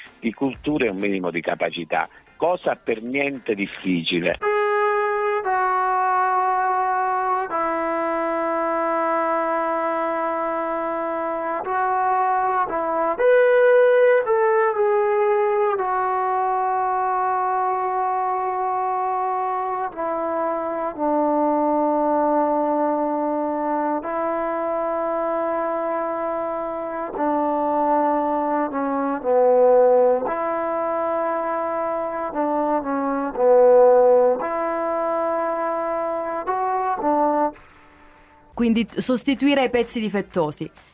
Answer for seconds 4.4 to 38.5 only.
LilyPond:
\new Staff \with { instrumentName = "trombone" } { \time 4/4 \tempo 4 = 58 gis'4 fis'2 e'4~ | e'2. fis'4 | e'8 b'4 a'8 gis'4 fis'4~ | fis'2. e'4 |
d'2. e'4~ | e'2 d'4. cis'8 | b4 e'2 d'8 cis'8 | b4 e'2 fis'8 d'8 | }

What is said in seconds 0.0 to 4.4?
di cultura e un minimo di capacità, cosa per niente difficile.